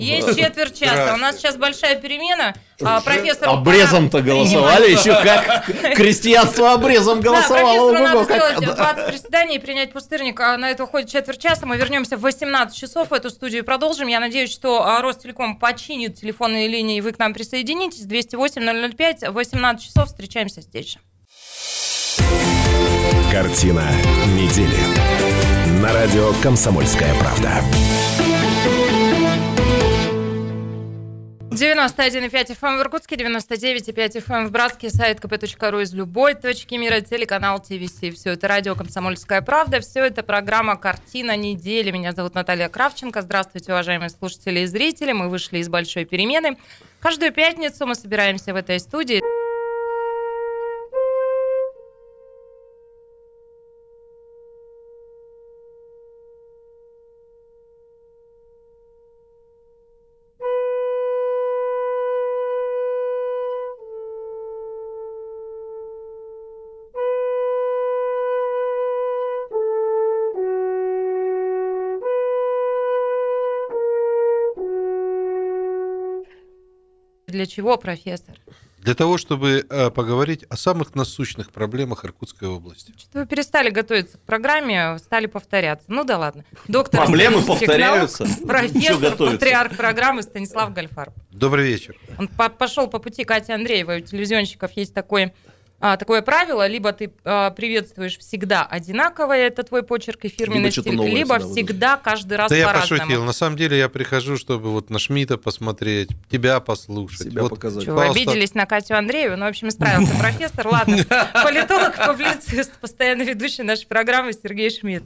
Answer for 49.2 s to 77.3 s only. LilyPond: \new Staff \with { instrumentName = "horn" } { \time 4/4 \tempo 4 = 71 ais'2 c''4 ais'4~ | ais'1~ | ais'1~ | ais'4~ ais'16 b'2~ b'8.~ |
b'4~ b'16 a'2~ a'8.~ | a'4 b'2. | a'4 fis'2 b'4~ | b'4 ais'4 fis'2 | }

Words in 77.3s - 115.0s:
Для чего, профессор? Для того, чтобы э, поговорить о самых насущных проблемах Иркутской области. Что вы перестали готовиться к программе, стали повторяться. Ну да ладно. Доктор Проблемы повторяются. наук, профессор, патриарх программы Станислав Гальфарб. Добрый вечер. Он по- пошел по пути Кати Андреевой. У телевизионщиков есть такой, а, такое правило. Либо ты а, приветствуешь всегда одинаковое, это твой почерк и фирменный Либо стиль, новое либо всегда всегда каждый раз Да я по-разному. пошутил. На самом деле я прихожу, чтобы вот на Шмидта посмотреть, тебя послушать. Себя Вот показать. Чего, вы Пожалуйста. обиделись на Катю Андрееву? Ну, в общем, исправился профессор. Ладно, политолог, публицист, постоянно ведущий нашей программы Сергей Шмидт.